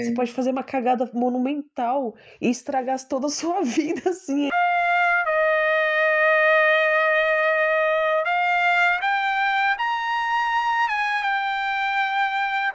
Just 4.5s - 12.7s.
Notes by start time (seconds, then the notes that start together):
4.50 F5
5.25 D#5
8.25 F5
9.01 G5
9.78 A#5
10.88 G#5
11.22 G5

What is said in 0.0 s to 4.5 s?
você pode fazer uma cagada monumental e estragar toda a sua vida, assim.